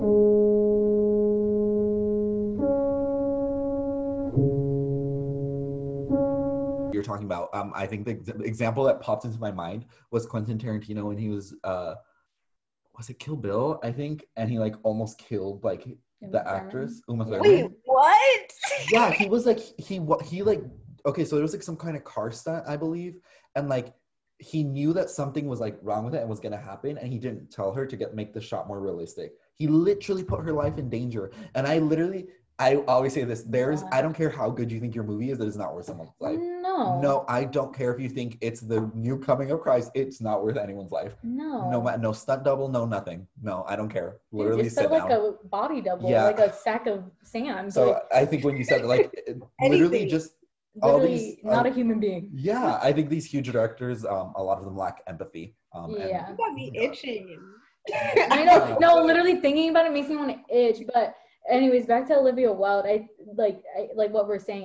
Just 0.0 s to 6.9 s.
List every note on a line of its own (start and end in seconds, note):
0.00 2.58 G#3
2.58 4.32 C#4
4.36 6.09 C#3
6.09 6.92 C#4